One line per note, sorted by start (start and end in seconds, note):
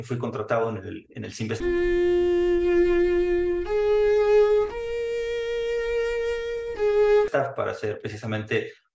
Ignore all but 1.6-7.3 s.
1.60 3.65 F4
3.65 4.68 G#4
4.70 6.76 A#4
6.76 7.28 G#4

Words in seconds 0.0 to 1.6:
fui contratado en el, en el